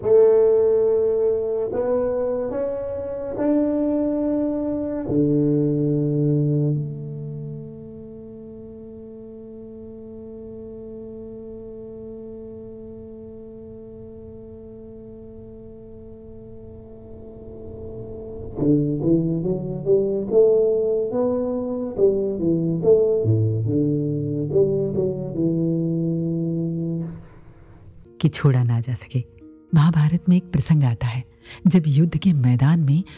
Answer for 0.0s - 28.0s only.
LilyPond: \new Staff \with { instrumentName = "tuba" } { \time 4/4 \tempo 4 = 71 a2 b4 cis'4 | d'2 d2 | a1~ | a1~ |
a1~ | a2 d8 e8 fis8 g8 | a4 b4 g8 e8 a8 a,8 | d4 g8 fis8 e2 | }